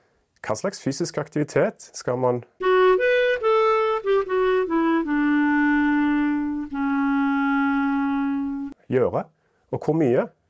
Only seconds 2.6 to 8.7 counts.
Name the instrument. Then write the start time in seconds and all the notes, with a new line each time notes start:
clarinet
2.60 F#4
2.98 B4
3.41 A4
4.03 G4
4.25 F#4
4.66 E4
5.04 D4
6.70 C#4